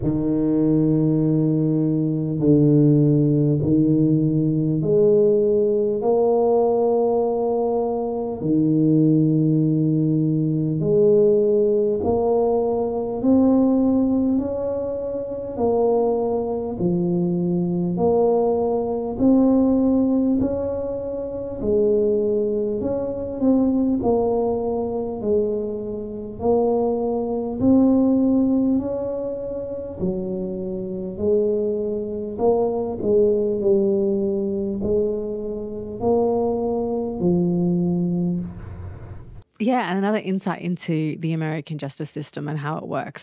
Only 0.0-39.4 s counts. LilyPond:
\new Staff \with { instrumentName = "tuba" } { \time 4/4 \tempo 4 = 50 dis2 d4 dis4 | gis4 ais2 dis4~ | dis4 gis4 ais4 c'4 | cis'4 ais4 f4 ais4 |
c'4 cis'4 gis4 cis'8 c'8 | ais4 gis4 ais4 c'4 | cis'4 fis4 gis4 ais8 gis8 | g4 gis4 ais4 f4 | }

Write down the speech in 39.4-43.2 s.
Yeah, and another insight into the American justice system and how it works.